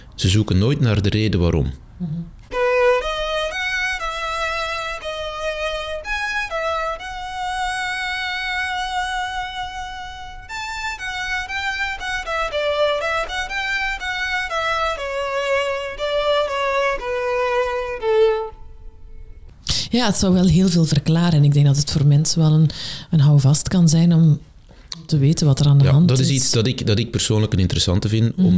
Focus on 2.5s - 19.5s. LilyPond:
\new Staff \with { instrumentName = "violin" } { \time 4/4 \tempo 4 = 120 b'4 dis''4 fis''4 e''4~ | e''4 dis''2 gis''4 | e''4 fis''2.~ | fis''1 |
a''4 fis''4 g''4 fis''8 e''8 | d''4 e''8 fis''8 g''4 fis''4 | e''4 cis''2 d''4 | cis''4 b'2 a'4 | }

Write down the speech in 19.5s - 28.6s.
Ja, het zou wel heel veel verklaren. Ik denk dat het voor mensen wel een, een houvast kan zijn om te weten wat er aan de ja, hand is. Dat is iets dat ik, dat ik persoonlijk een interessante vind om, mm.